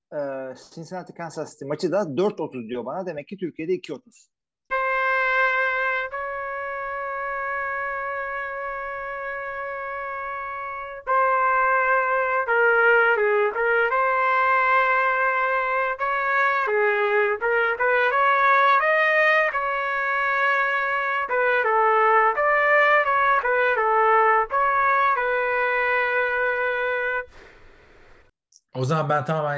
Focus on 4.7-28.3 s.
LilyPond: \new Staff \with { instrumentName = "trumpet" } { \time 4/4 \tempo 4 = 85 c''2 cis''2~ | cis''1~ | cis''4 c''2 ais'4 | gis'8 ais'8 c''2. |
cis''4 gis'4 ais'8 b'8 cis''4 | dis''4 cis''2~ cis''8 b'8 | a'4 d''4 cis''8 b'8 a'4 | cis''4 b'2. | }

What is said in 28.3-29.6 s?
O zaman ben tamamen